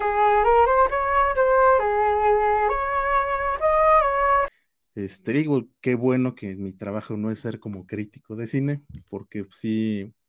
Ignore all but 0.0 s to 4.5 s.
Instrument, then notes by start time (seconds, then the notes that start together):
flute
0.00 G#4
0.44 A#4
0.66 C5
0.90 C#5
1.35 C5
1.79 G#4
2.69 C#5
3.60 D#5
4.01 C#5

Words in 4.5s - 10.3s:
Este, digo, qué bueno que mi trabajo no es ser como crítico de cine, porque pues, sí,